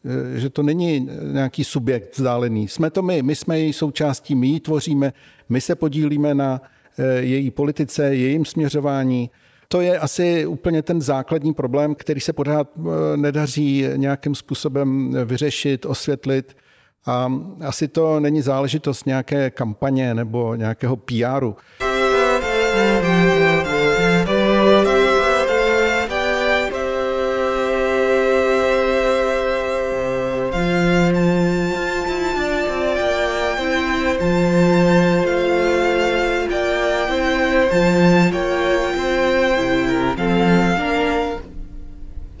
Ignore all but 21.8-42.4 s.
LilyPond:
<<
  \new Staff \with { instrumentName = "violin" } { \time 4/4 \tempo 4 = 98 e''4 f''4 g''4 f''4 | d''4 e''4 f''4 g''4 | e''1~ | e''2~ e''16 f''4 a''8.~ |
a''2~ a''16 g''4.~ g''16~ | g''16 a''4.~ a''16 f''2 | g''2 a''4 g''4~ | g''2 f''2 | }
  \new Staff \with { instrumentName = "violin" } { \time 4/4 c''1 | b'4 c''2 d''4 | c''1~ | c''1~ |
c''4~ c''16 d''2 c''8.~ | c''1 | d''4 c''2 cis''4 | c''4. ais'8 a'4 ais'4 | }
  \new Staff \with { instrumentName = "viola" } { \time 4/4 g'4 a'4 g'4 a'4 | g'2 a'4 g'4~ | g'1~ | g'2~ g'16 f'4.~ f'16~ |
f'2.~ f'16 e'8.~ | e'16 f'2.~ f'8.~ | f'4 e'4 f'2~ | f'4 e'4 c'4 d'4 | }
  \new Staff \with { instrumentName = "cello" } { \time 4/4 c'8 b8 a8 g8 f8 e8 d8 f8 | g4 c'8 b8 a4 b4 | c'1~ | c'4~ c'16 c4 f4.~ f16~ |
f16 f'8 e'8 d'8 c'8 ais4 c'8.~ | c'16 f4.~ f16 a2 | ais4 c'4 f4 ais4 | c'4 c4 f4 ais4 | }
>>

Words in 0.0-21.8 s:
že to není nějaký subjekt vzdálený. Jsme to my, my jsme její součástí, my ji tvoříme, my se podílíme na eh, její politice, jejím směřování. To je asi úplně ten základní problém, který se pořád eh, nedaří nějakým způsobem vyřešit, osvětlit. A asi to není záležitost nějaké kampaně nebo nějakého PRu.